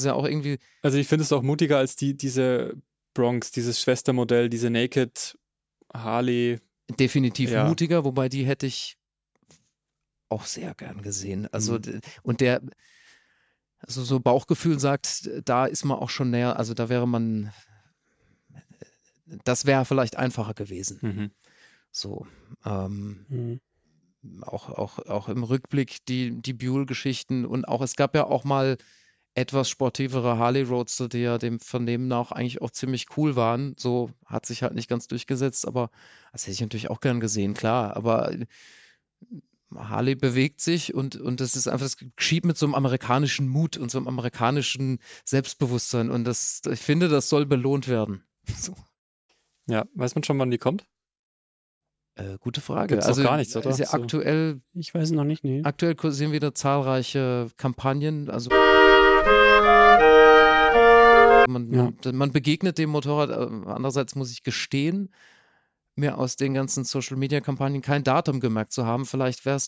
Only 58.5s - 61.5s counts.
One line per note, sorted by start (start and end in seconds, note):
58.50 59.25 D#4
58.50 59.23 G4
58.50 59.22 A#4
58.50 59.61 D#5
59.25 59.98 G#3
59.25 59.96 G#4
59.25 59.62 C5
59.62 59.98 D5
59.62 59.99 F5
59.96 60.72 D#3
59.96 61.07 A#4
59.96 60.72 D#5
59.96 60.73 G5
60.72 61.46 A#3
60.72 61.27 D5
60.72 61.46 F5
61.12 61.46 G#4
61.28 61.46 C5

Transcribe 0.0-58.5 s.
ja auch irgendwie, Also ich finde es auch mutiger als die, diese Bronx, dieses Schwestermodell, diese Naked Harley. definitiv Ja. mutiger, wobei die hätte ich auch sehr gern gesehen. Also Mhm. und der also so Bauchgefühl sagt, da ist man auch schon näher, also da wäre man das wäre vielleicht einfacher gewesen. Mhm. So ähm, mhm. auch, auch, auch im Rückblick die, die Buell-Geschichten und auch, es gab ja auch mal etwas sportivere Harley Roadster, die ja dem Vernehmen nach eigentlich auch ziemlich cool waren. So hat sich halt nicht ganz durchgesetzt, aber das hätte ich natürlich auch gern gesehen, klar. Aber Harley bewegt sich und, und das ist einfach, das geschieht mit so einem amerikanischen Mut und so einem amerikanischen Selbstbewusstsein und das, ich finde, das soll belohnt werden. So. Ja, weiß man schon, wann die kommt? Äh, gute Frage. Gibt's also gar nichts, oder? Ist ja So. aktuell Ich weiß noch nicht, nee. Aktuell kursieren wieder zahlreiche Kampagnen. Also